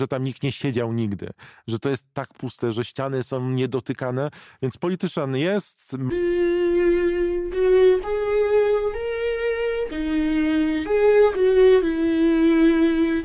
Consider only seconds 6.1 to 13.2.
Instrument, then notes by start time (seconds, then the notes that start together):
viola
6.10 F4
7.52 F#4
8.03 G#4
8.94 A#4
9.91 D#4
10.85 G#4
11.35 F#4
11.81 E4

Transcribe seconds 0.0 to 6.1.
że tam nikt nie siedział nigdy, że to jest tak puste, że ściany są niedotykane, więc Politician jest,